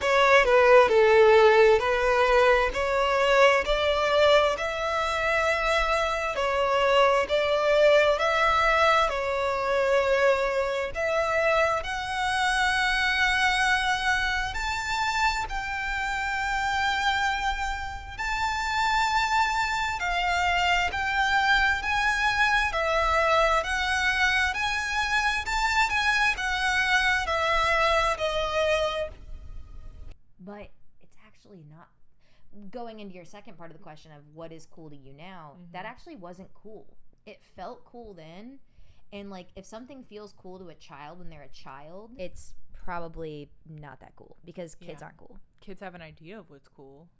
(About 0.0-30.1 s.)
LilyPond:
\new Staff \with { instrumentName = "violin" } { \time 4/4 \tempo 4 = 66 cis''8 b'8 a'4 b'4 cis''4 | d''4 e''2 cis''4 | d''4 e''4 cis''2 | e''4 fis''2. |
a''4 g''2. | a''2 f''4 g''4 | gis''4 e''4 fis''4 gis''4 | a''8 gis''8 fis''4 e''4 dis''4 | }